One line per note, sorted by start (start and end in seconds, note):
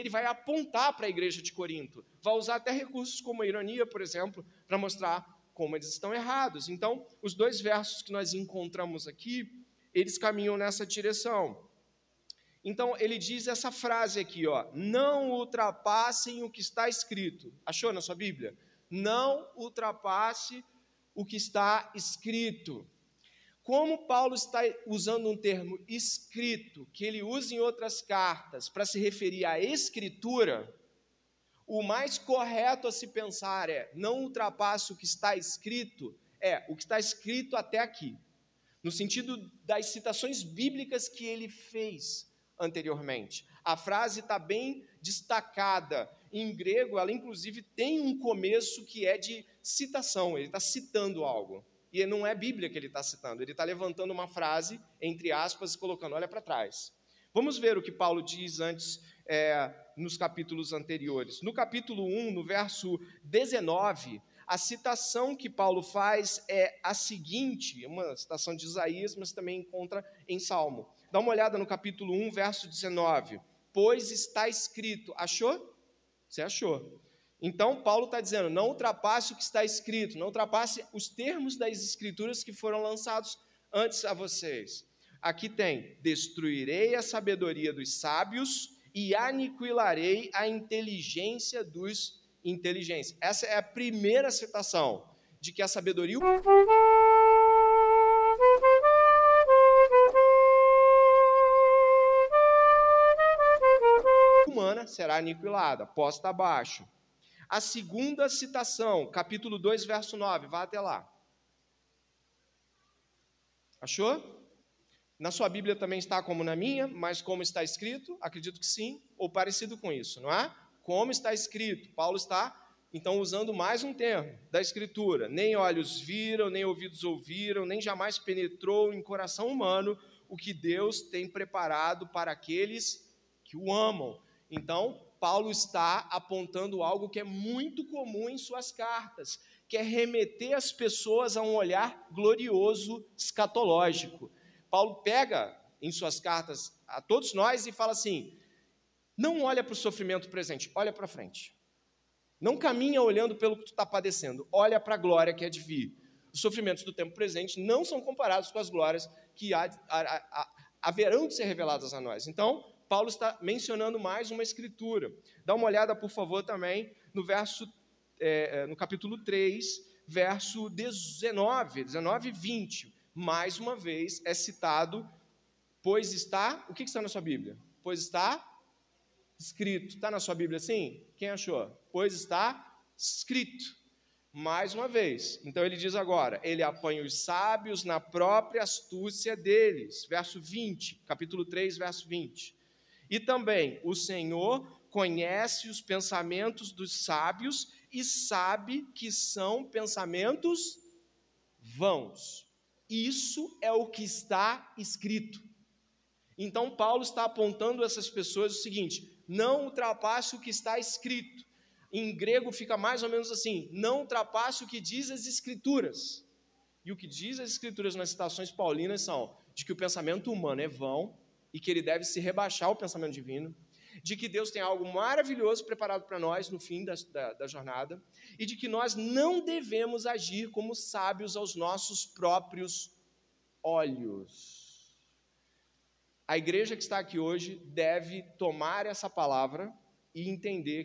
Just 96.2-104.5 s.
96.20 96.39 F#4
96.44 96.65 G4
96.65 98.37 A4
98.37 98.59 B4
98.61 98.80 C5
98.80 99.45 D5
99.45 99.89 C5
99.89 100.10 B4
100.12 102.30 C5
102.30 103.16 D5
103.16 103.36 D#5
103.36 103.58 D5
103.60 103.79 C5
103.79 104.00 A#4
104.03 104.46 C5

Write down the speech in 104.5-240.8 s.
humana será aniquilada, posta abaixo. A segunda citação, capítulo 2, verso 9, vá até lá. Achou? Na sua Bíblia também está como na minha, mas como está escrito? Acredito que sim, ou parecido com isso, não é? Como está escrito. Paulo está, então, usando mais um termo da Escritura. Nem olhos viram, nem ouvidos ouviram, nem jamais penetrou em coração humano o que Deus tem preparado para aqueles que o amam. Então, Paulo está apontando algo que é muito comum em suas cartas, que é remeter as pessoas a um olhar glorioso escatológico. Paulo pega em suas cartas a todos nós e fala assim: não olha para o sofrimento presente, olha para frente. Não caminha olhando pelo que tu está padecendo, olha para a glória que é de vir. Os sofrimentos do tempo presente não são comparados com as glórias que há, há, há, haverão de ser reveladas a nós. Então, Paulo está mencionando mais uma escritura. Dá uma olhada, por favor, também no verso, é, no capítulo 3, verso 19, 19 e 20. Mais uma vez é citado, pois está. O que está na sua Bíblia? Pois está escrito. Está na sua Bíblia assim? Quem achou? Pois está escrito. Mais uma vez. Então ele diz agora: ele apanha os sábios na própria astúcia deles. Verso 20, capítulo 3, verso 20. E também o Senhor conhece os pensamentos dos sábios e sabe que são pensamentos vãos. Isso é o que está escrito. Então, Paulo está apontando essas pessoas o seguinte: não ultrapasse o que está escrito. Em grego fica mais ou menos assim: não ultrapasse o que diz as Escrituras. E o que diz as Escrituras nas citações paulinas são de que o pensamento humano é vão, e que ele deve se rebaixar ao pensamento divino, de que Deus tem algo maravilhoso preparado para nós no fim da, da, da, jornada, e de que nós não devemos agir como sábios aos nossos próprios olhos. A igreja que está aqui hoje deve tomar essa palavra e entender